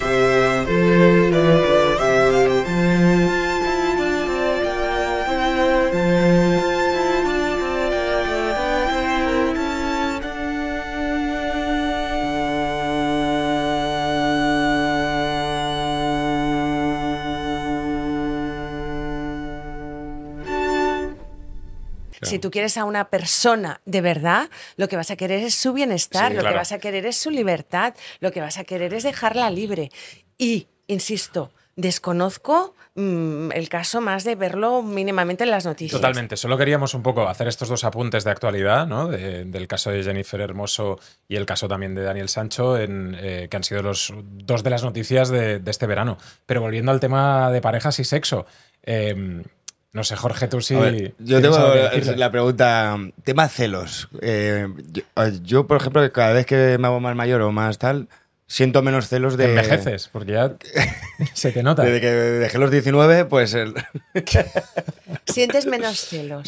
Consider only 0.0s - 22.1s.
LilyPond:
<<
  \new Staff \with { instrumentName = "violin" } { \time 4/4 \tempo 4 = 91 e''4 c''4 d''4 e''8 f''16 g''16 | a''2. g''4~ | g''4 a''2. | g''2~ g''8 a''4 fis''8~ |
fis''1~ | fis''1~ | fis''1~ | fis''2. a''4 | }
  \new Staff \with { instrumentName = "violin" } { \time 4/4 c''4 a'4 b'4 c''4~ | c''2 d''2 | c''2. d''4~ | d''4. c''8 ais'8 a'4.~ |
a'1~ | a'1~ | a'1~ | a'1 | }
  \new Staff \with { instrumentName = "viola" } { \time 4/4 g'4 f'2 g'4 | f'1 | e'4 f'2.~ | f'4 d'8 e'2 d'8~ |
d'1~ | d'1~ | d'1~ | d'2. fis'4 | }
  \new Staff \with { instrumentName = "cello" } { \time 4/4 c4 f4 e8 d8 c4 | f4 f'8 e'8 d'8 c'8 ais4 | c'4 f4 f'8 e'8 d'8 c'8 | ais8 a8 b8 c'4 cis'4 d'8~ |
d'2~ d'8 d4.~ | d1~ | d1~ | d2. d'4 | }
>>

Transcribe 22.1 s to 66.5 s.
Si tú quieres a una persona de verdad, lo que vas a querer es su bienestar, Sí, lo claro. que vas a querer es su libertad, lo que vas a querer es dejarla libre. Y, insisto, desconozco mm, el caso más de verlo mínimamente en las noticias. Totalmente. Solo queríamos un poco hacer estos dos apuntes de actualidad, ¿no? De- del caso de Jennifer Hermoso y el caso también de Daniel Sancho, en, eh, que han sido los dos de las noticias de, de este verano. Pero volviendo al tema de parejas y sexo. eh, no sé, Jorge, tú sí. Ver, yo tengo la pregunta, tema celos. Eh, yo, yo, por ejemplo, que cada vez que me hago más mayor o más tal, siento menos celos de... Envejeces, porque ya se te nota. Desde que dejé los 19, pues el- Sientes menos celos.